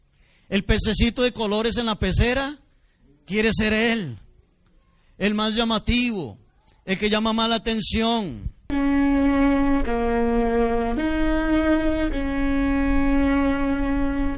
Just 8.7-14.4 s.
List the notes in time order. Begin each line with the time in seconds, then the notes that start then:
8.70 C#4
9.86 A#3
10.97 D#4
12.11 C#4